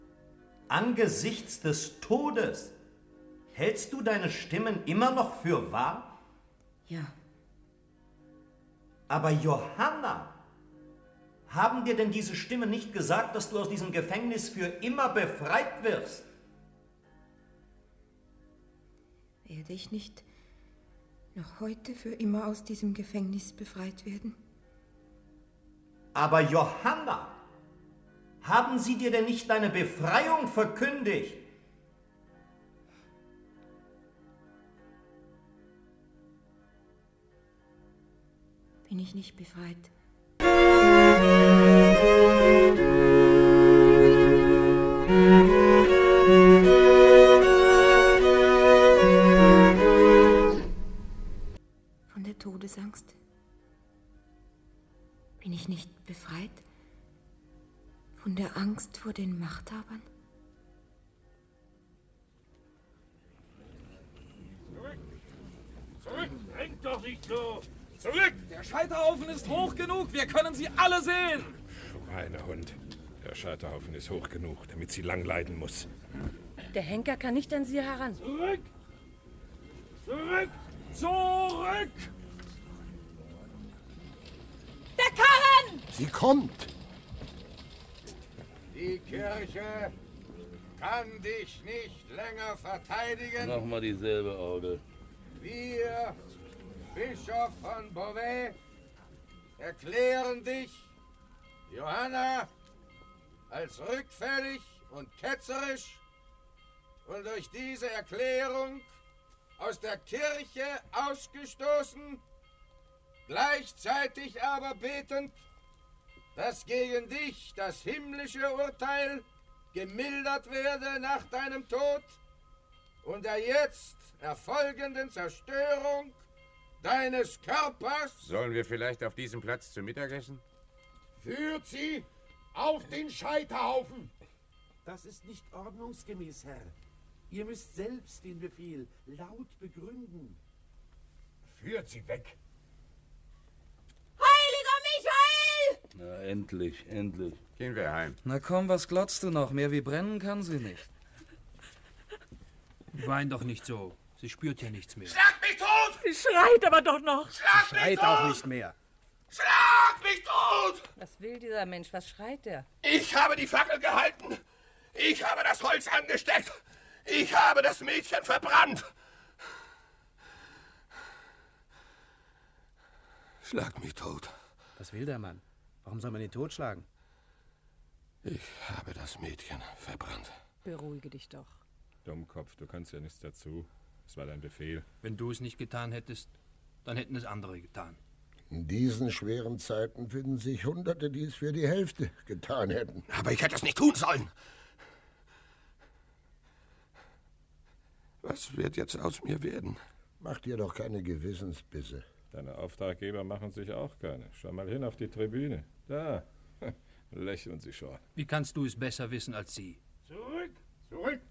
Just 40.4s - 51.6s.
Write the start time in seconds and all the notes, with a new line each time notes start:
40.40 A#3 F4 C#5 F5
40.80 G#3
41.16 F#3 A#4 D#5
41.93 G#4 C5
41.99 G#3
42.40 F#4
42.75 C#3 F4 G#4 C#5
45.07 F#3 F#4 A#4
45.45 G#3 B4
45.86 A#3 C#5
46.26 F#3
46.63 B3 B4 D#5
47.41 A#3 C#5 F#5
48.18 B3 B4 D#5
48.97 F#3 C#5
49.35 E4 A#4
49.76 G#3 D#4 G#4 B4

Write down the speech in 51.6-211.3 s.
von der Todesangst? Bin ich nicht befreit von der Angst vor den Machthabern? Zurück! Drängt doch nicht so! Zurück! Der Scheiterhaufen ist hoch genug, wir können sie alle sehen. Schweinehund. Der Scheiterhaufen ist hoch genug, damit sie lang leiden muss. Der Henker kann nicht an sie heran. Zurück! Zurück! Zurück! Der Karren! Sie kommt! Die Kirche kann dich nicht länger verteidigen. Nochmal dieselbe Orgel. Wir, Bischof von Beauvais, erklären dich, Johanna, als rückfällig und ketzerisch und durch diese Erklärung aus der Kirche ausgestoßen, gleichzeitig aber betend, dass gegen dich das himmlische Urteil gemildert werde nach deinem Tod und der jetzt erfolgenden Zerstörung deines Körpers. Sollen wir vielleicht auf diesem Platz zum Mittagessen? Führt sie auf den Scheiterhaufen! Das ist nicht ordnungsgemäß, Herr. Ihr müsst selbst den Befehl laut begründen. Führt sie weg! Heiliger Michael! Na, endlich, endlich. Gehen wir heim. Na komm, was glotzt du noch? Mehr wie brennen kann sie nicht. Wein doch nicht so. Sie spürt ja nichts mehr. Schlag mich tot! Sie schreit aber doch noch. Schlag mich Schreit tot! auch nicht mehr. Schlag mich tot! Was will dieser Mensch? Was schreit der? Ich habe die Fackel gehalten. Ich habe das Holz angesteckt. Ich habe das Mädchen verbrannt. Schlag mich tot. Was will der Mann? Warum soll man ihn totschlagen? Ich habe das Mädchen verbrannt. Beruhige dich doch. Dummkopf, du kannst ja nichts dazu. Es war dein Befehl. Wenn du es nicht getan hättest, dann hätten es andere getan. In diesen schweren Zeiten finden sich Hunderte, die es für die Hälfte getan hätten. Aber ich hätte es nicht tun sollen. Was wird jetzt aus mir werden? Mach dir doch keine Gewissensbisse. Deine Auftraggeber machen sich auch keine. Schau mal hin auf die Tribüne. Da. Lächeln sie schon. Wie kannst du es besser wissen als sie? Zurück! Zurück!